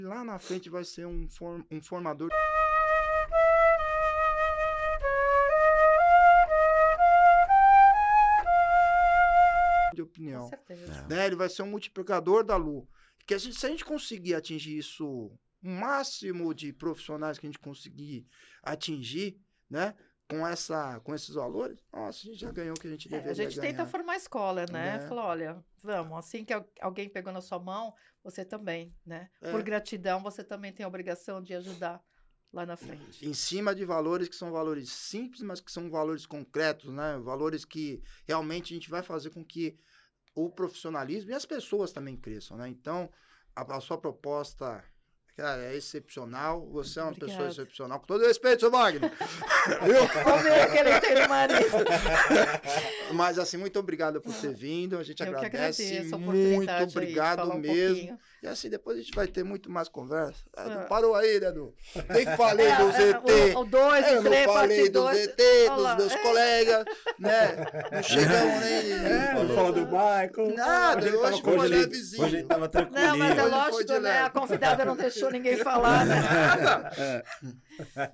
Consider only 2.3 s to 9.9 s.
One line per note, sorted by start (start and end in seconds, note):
2.30 3.27 D#5
3.31 3.77 E5
3.77 5.00 D#5
5.01 5.49 C#5
5.49 5.97 D#5
5.97 6.46 F5
6.47 6.96 D#5
6.97 7.46 F5
7.47 7.92 G5
7.92 8.41 G#5
8.44 9.92 F5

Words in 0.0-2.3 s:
lá na frente vai ser um, form- um formador